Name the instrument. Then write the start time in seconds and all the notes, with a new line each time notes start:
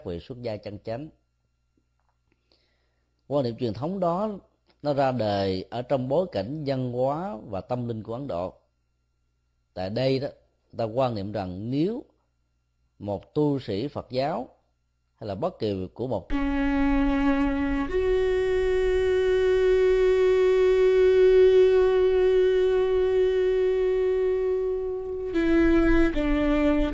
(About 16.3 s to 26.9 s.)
viola
16.30 C#4
17.89 F#4
25.33 E4
26.14 D4